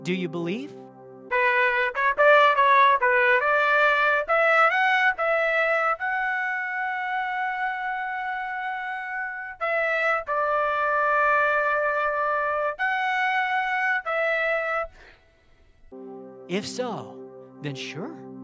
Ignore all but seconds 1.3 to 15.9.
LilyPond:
\new Staff \with { instrumentName = "trumpet" } { \time 4/4 \tempo 4 = 141 b'4. cis''8 d''4 cis''4 | b'4 d''2 e''4 | fis''4 e''2 fis''4~ | fis''1~ |
fis''2.~ fis''8 e''8~ | e''4 d''2.~ | d''2. fis''4~ | fis''2 e''2 | }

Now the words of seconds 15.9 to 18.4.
If so, then sure,